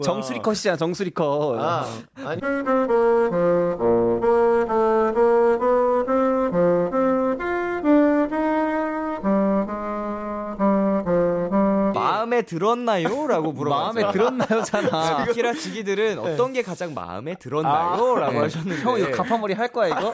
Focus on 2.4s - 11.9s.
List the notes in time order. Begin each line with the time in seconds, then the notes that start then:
2.41 C#4
2.65 C4
2.87 A#3
3.29 F3
3.78 A#2
4.21 A#3
4.67 A3
5.14 A#3
5.59 B3
6.06 C4
6.51 F3
6.90 C4
7.38 F4
7.82 D4
8.30 D#4
9.23 G3
9.66 G#3
10.58 G3
11.04 F3
11.50 G3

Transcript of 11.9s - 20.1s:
마음에 들었나요? 라고 물어봤어요. 마음에 들었나요, 잖아. 키라 지기들은 네. 어떤 게 가장 마음에 들었나요? 아, 라고 네. 하셨는데. 형, 이거 가파머리 할 거야, 이거?